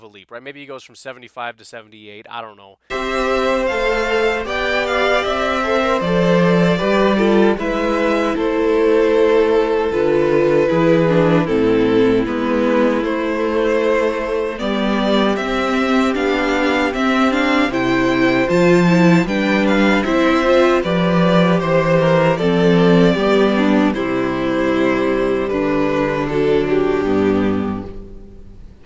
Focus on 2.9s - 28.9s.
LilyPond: <<
  \new Staff \with { instrumentName = "violin" } { \time 4/4 \tempo 4 = 77 e''4 f''4 g''8 f''8 e''4 | d''2 e''4 c''4~ | c''4 b'2 a'4 | b'4 c''2 d''4 |
e''4 f''4 e''8 f''8 g''4 | a''4 g''8 f''8 e''4 d''4 | c''4 d''2 c''4~ | c''4 b'4 a'8 g'4. | }
  \new Staff \with { instrumentName = "violin" } { \time 4/4 c''2 d''4. c''8~ | c''4 b'8 a'8 b'4 a'4~ | a'2 gis'4 e'4~ | e'2. g'4~ |
g'2. c''4~ | c''4 b'4 c''4 b'4 | c''8 ais'8 a'4 g'8 d'8 e'4~ | e'4 d'2. | }
  \new Staff \with { instrumentName = "viola" } { \time 4/4 g'4 a'4 g'4. a'16 ais'16 | a'4 g'8 f'8 e'2~ | e'4 f'4 e'8 d'8 c'4 | b4 a2 b4 |
c'4 d'4 c'8 d'8 e'4 | f'8 e'8 d'4 e'8 f'8 g'4~ | g'4 c'4 b4 g4~ | g2 fis4 b4 | }
  \new Staff \with { instrumentName = "cello" } { \time 4/4 c'4 a4 b4 c'4 | f4 g4 gis4 a4~ | a4 d4 e4 a,4 | gis4 a2 g4 |
c'4 b4 c'4 c4 | f4 g4 c'4 f4 | e4 f4 g4 c4~ | c4 d2 g,4 | }
>>